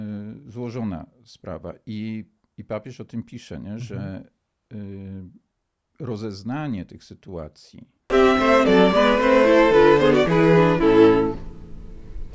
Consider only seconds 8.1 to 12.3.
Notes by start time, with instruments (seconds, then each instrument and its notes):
8.10 viola C4, cello C4, violin G4 E5
8.38 cello A3, violin C5
8.65 cello F#3, violin A4 D5
8.90 cello G#3, viola B3, violin B4
9.17 cello A3, viola C4, violin C5
9.44 viola E4, violin A4
9.70 cello D3, viola F4, violin B4
9.99 viola B3, violin G#4 C5
10.12 violin F#4 D5
10.26 cello E3, viola E4, violin G#4 B4
10.56 viola D4
10.78 cello A2, viola C#4, violin E4 A4